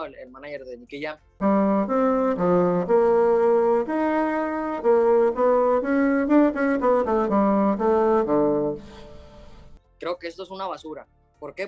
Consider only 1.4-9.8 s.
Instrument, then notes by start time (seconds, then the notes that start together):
bassoon
1.40 G3
1.87 C4
2.37 F3
2.87 A#3
3.86 D#4
4.82 A#3
5.34 B3
5.81 C#4
6.27 D4
6.54 C#4
6.80 B3
7.05 A3
7.28 G3
7.78 A3
8.25 D3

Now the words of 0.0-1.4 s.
El, el manager de Nicky Jam,